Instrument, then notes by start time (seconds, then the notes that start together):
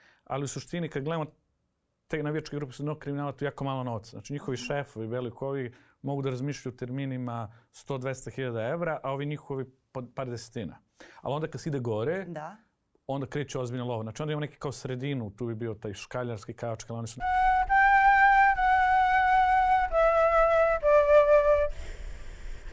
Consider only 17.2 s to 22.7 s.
flute
17.20 F#5
17.68 G5
18.55 F#5
19.90 E5
20.82 D5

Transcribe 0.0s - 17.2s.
ali u suštini kad gledamo te navijačke grupe su mnogo kriminala, tu jako malo novca. Znači njihovi šefovi, velikovi, mogu da razmišljaju u terminima 100-200 hiljada evra, a ovi njihovi par desetina. Ali onda kad se ide gore, da onda kreće ozbiljna lova. Znači onda ima neki kao sredinu, tu bi bio taj škaljarski kaočka, ali oni su